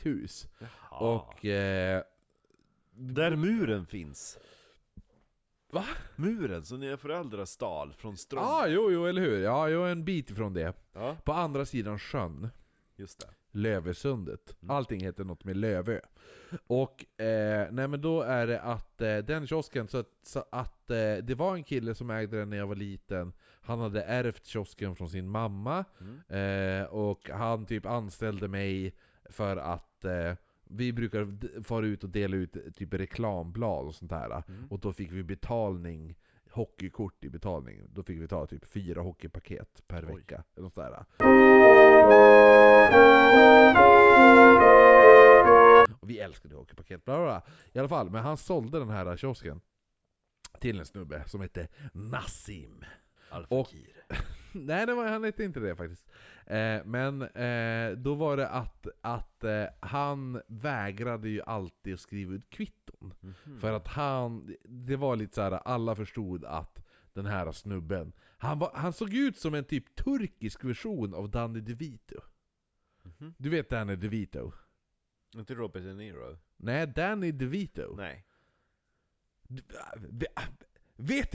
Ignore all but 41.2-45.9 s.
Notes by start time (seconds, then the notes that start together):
41.20 C4 D#4 G4 D#5
41.63 A#3
42.02 G#3 C5
42.09 G#5
42.88 A#3 C#4 A#4 G5
43.31 C4 D#4
43.74 C#4 F4 G#4 F5
44.15 C4 A#4
44.59 A#3 C5 D#5
45.01 A3
45.43 A#3 A#4 C#5